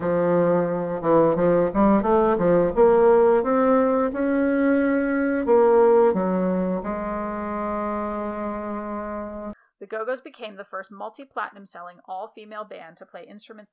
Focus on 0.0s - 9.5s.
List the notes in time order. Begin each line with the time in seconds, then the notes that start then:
0.00 F3
1.01 E3
1.35 F3
1.74 G3
2.02 A3
2.37 F3
2.75 A#3
3.43 C4
4.12 C#4
5.46 A#3
6.13 F#3
6.83 G#3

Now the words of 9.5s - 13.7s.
The Go Go's became the first multi platinum selling all female band to play instruments